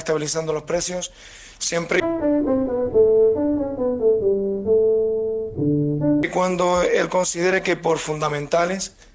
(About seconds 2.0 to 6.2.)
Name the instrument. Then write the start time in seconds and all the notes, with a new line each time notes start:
tuba
2.00 E4
2.20 D4
2.45 C4
2.67 B3
2.93 A3
3.35 D4
3.56 C#4
3.77 B3
3.99 A3
4.20 G3
4.64 A3
5.58 D3
6.00 D4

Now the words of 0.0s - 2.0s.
estabilizando los precios, siempre